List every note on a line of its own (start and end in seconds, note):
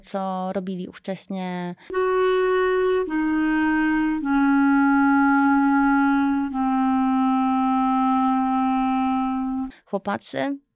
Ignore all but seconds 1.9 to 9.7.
1.90 3.05 F#4
3.06 4.21 D#4
4.21 6.50 C#4
6.50 9.68 C4